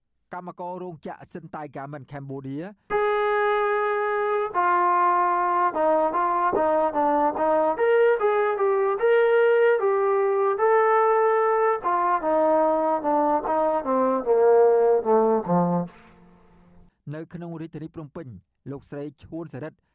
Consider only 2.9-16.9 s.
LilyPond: \new Staff \with { instrumentName = "trombone" } { \time 4/4 \tempo 4 = 148 gis'1 | f'2. dis'4 | f'4 dis'4 d'4 dis'4 | ais'4 gis'4 g'4 ais'4~ |
ais'4 g'2 a'4~ | a'2 f'4 dis'4~ | dis'4 d'4 dis'4 c'4 | ais2 a4 f4 | }